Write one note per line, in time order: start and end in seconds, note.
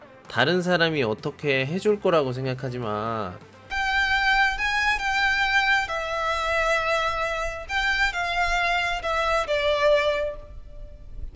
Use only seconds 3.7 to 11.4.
3.70 4.58 G5
4.58 4.99 G#5
4.99 5.88 G5
5.88 7.65 E5
7.68 8.13 G5
8.13 9.02 F5
9.02 9.46 E5
9.47 10.35 D5